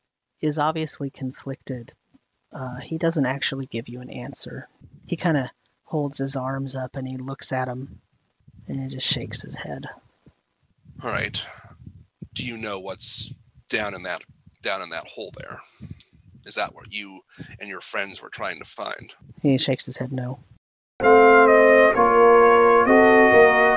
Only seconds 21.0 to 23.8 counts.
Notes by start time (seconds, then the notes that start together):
21.00 A3 C4 C5 F5
21.47 D#5
21.94 A#3 F4 A#4 C#5
22.85 C4 F#4 A4 D#5
23.30 A#3 A#4